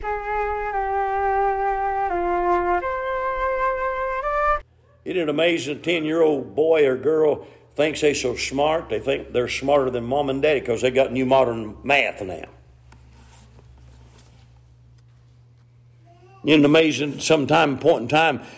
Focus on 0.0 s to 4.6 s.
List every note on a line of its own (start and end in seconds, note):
0.02 0.72 G#4
0.72 2.09 G4
2.09 2.79 F4
2.81 4.22 C5
4.22 4.57 D5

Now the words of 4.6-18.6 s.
Isn't it amazing? A 10 year old boy or girl thinks they're so smart. They think they're smarter than mom and daddy because they got new modern math now. Isn't it amazing sometime point in time